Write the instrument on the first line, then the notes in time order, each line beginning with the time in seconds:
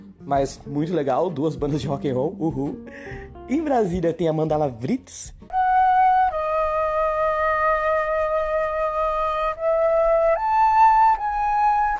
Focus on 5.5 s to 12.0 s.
flute
5.50 F#5
6.30 D#5
9.56 E5
10.35 A5
11.17 G#5